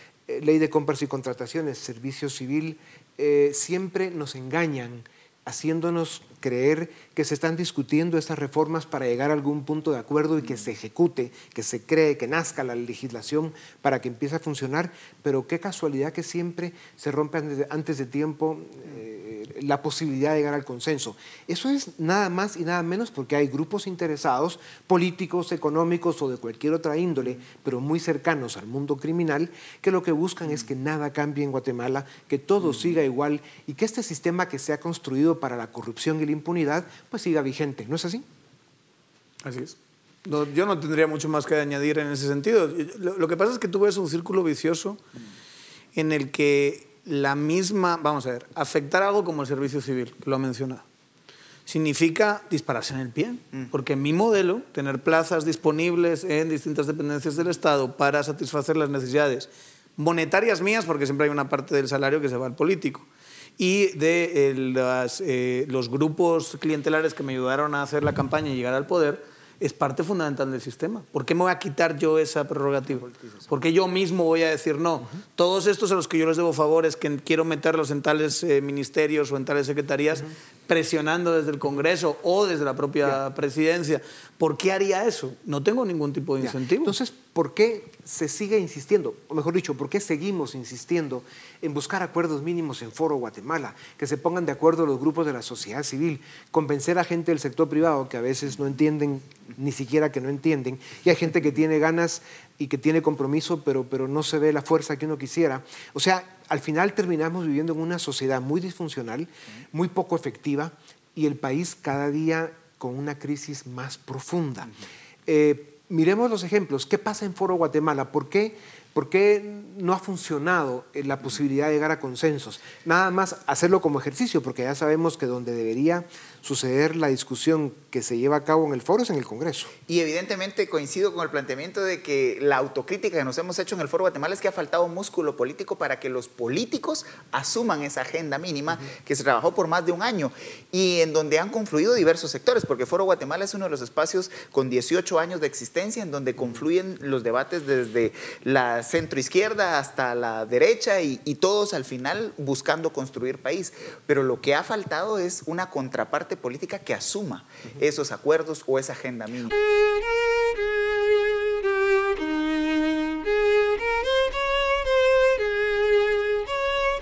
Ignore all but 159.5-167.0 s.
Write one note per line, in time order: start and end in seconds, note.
159.50 160.01 G#4
160.01 160.54 A#4
160.55 161.62 G#4
161.62 162.16 G4
162.18 163.24 D#4
163.24 163.78 G#4
163.78 164.03 A#4
164.03 164.30 C5
164.32 164.84 C#5
164.84 165.38 C5
165.38 166.45 G#4
166.46 167.00 C#5